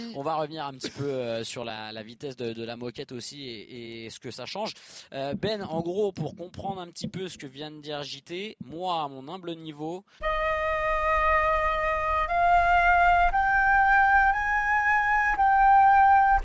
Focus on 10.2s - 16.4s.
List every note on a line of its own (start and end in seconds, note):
10.21 12.27 D#5
12.27 13.31 F5
13.31 14.32 G5
14.32 15.35 G#5
15.37 16.40 G5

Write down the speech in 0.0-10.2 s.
On va revenir un petit peu euh, sur la, la vitesse de, de la moquette aussi et, et ce que ça change. Euh, ben, en gros, pour comprendre un petit peu ce que vient de dire JT, moi, à mon humble niveau,